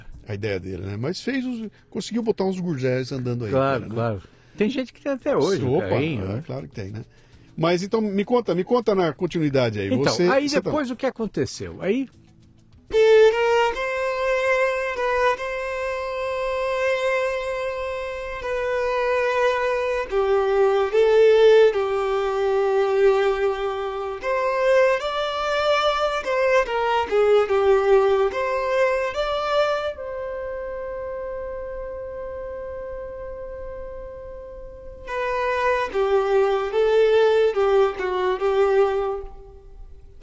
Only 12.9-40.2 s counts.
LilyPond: \new Staff \with { instrumentName = "violin" } { \time 4/4 \tempo 4 = 73 a'8 ais'8 c''4. b'8 c''4~ | c''2~ c''8. b'4~ b'16~ | b'8. g'4 a'4 g'4~ g'16~ | g'4.~ g'16 c''4 d''4~ d''16~ |
d''16 c''8 ais'8 gis'8 g'4 c''4 d''16~ | d''8. c''2.~ c''16~ | c''2. b'4 | g'4 a'4 g'8 fis'8 g'4 | }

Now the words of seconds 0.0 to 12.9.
a ideia dele, né? Mas fez os, conseguiu botar uns gurgés andando aí. Claro, cara, né? claro. Tem gente que tem até hoje. Opa, carrinho, é, né? claro que tem, né? Mas então me conta, me conta na continuidade aí. Então, você, aí você tá- depois o que aconteceu? Aí